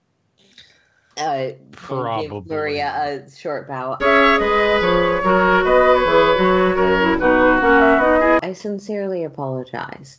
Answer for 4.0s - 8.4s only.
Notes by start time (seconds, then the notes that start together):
4.00 C#4 G#4 C#5 E5
4.38 G#3 B4 D#5
4.80 F3 C#5
5.23 F#3 F#4 A#4
5.64 B3 B4 D#5
5.94 C#5
6.05 E3 G#4
6.35 F#3 F#4
6.75 F#2 A#4
7.00 E4
7.18 B2 D#4 F#4 B4
7.60 A#3 C#4 F#5
7.80 E5
7.97 B3 D#4 D#5
8.19 E4 G#4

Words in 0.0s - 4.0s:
Uh, Probably. Give Maria a short bow.